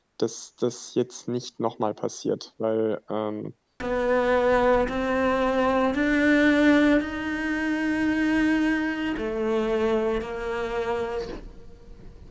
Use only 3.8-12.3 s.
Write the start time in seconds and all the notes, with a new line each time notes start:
3.80 B3
4.88 C4
5.94 D4
7.00 D#4
9.17 A3
10.21 A#3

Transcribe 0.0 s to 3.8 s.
dass das jetzt nicht nochmal passiert, weil ähm,